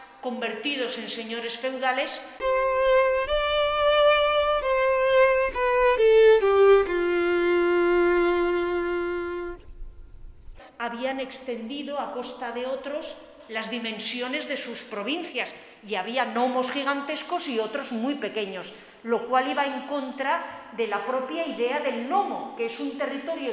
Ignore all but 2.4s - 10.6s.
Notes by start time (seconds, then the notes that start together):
2.40 C5
3.27 D5
4.61 C5
5.54 B4
5.97 A4
6.41 G4
6.87 F4